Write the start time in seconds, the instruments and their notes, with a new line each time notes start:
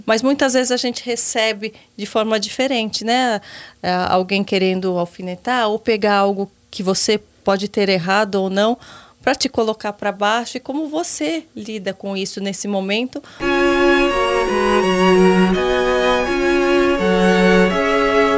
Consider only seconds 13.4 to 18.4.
13.40 cello C#4, viola F4, violin C#5 G#5
14.10 cello A#3, viola F#4, violin A#5
14.47 cello G#3, violin B4
14.81 cello F#3, violin C#5
15.15 violin A#4
15.53 cello B3, violin D#5 G#5
16.24 cello C#4, viola F4, violin C#5
16.98 cello F#3, viola A4, violin F#5
17.70 cello C#4, viola G#4, violin E5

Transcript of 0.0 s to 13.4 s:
Mas muitas vezes a gente recebe de forma diferente, né? É, alguém querendo alfinetar ou pegar algo que você pode ter errado ou não para te colocar para baixo e como você lida com isso nesse momento